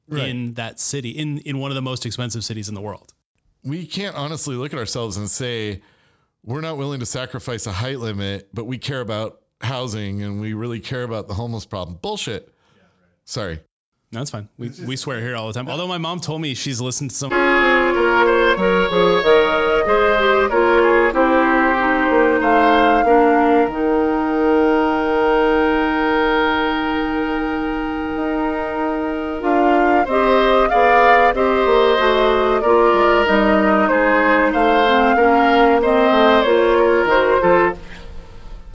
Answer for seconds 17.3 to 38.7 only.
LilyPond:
<<
  \new Staff \with { instrumentName = "flute" } { \time 4/4 \tempo 4 = 94 cis''2. dis''4~ | dis''4 cis''4 c''2 | f''2 g''2~ | g''1~ |
g''2. f''4 | dis''4 f''4 dis''2 | d''4 dis''4 c''4 f''4~ | f''4 dis''4 cis''4 c''4 | }
  \new Staff \with { instrumentName = "oboe" } { \time 4/4 gis'4 ais'8 c''8 cis''2 | c''4 ais'8 gis'8 g'2 | c''4 ais'2.~ | ais'1~ |
ais'1 | c''4 d''4 c''2 | ais'2 gis'4 c''4 | ais'4 c''4. ais'4 a'8 | }
  \new Staff \with { instrumentName = "clarinet" } { \time 4/4 f'2 ais'8 gis'8 ais'4 | gis'8 g'8 f'4 e'4 dis'4~ | dis'4 d'4 dis'2~ | dis'1~ |
dis'2. f'4 | g'4 gis'4 g'4 fis'4 | f'4 dis'2~ dis'8 c'8 | cis'4 c'4 f'4 fis'8 f'8 | }
  \new Staff \with { instrumentName = "bassoon" } { \time 4/4 cis'8 c'8 ais4 fis8 f8 dis4 | gis4 ais4 c'4. ais8 | a4 ais4 dis2~ | dis1~ |
dis4 dis'2 d'4 | c'4 b4 c'8 ais8 a4 | ais8 gis8 g4 gis4 a4 | ais4. a8 ais4 dis8 f8 | }
>>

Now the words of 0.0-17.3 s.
Right. in that city, in, in one of the most expensive cities in the world. we can't honestly look at ourselves and say we're not willing to sacrifice a height limit, but we care about housing and we really care about the homeless problem. Bullshit. Sorry. No, that's fine. We, we swear here all the time. Although my mom told me she's listened to some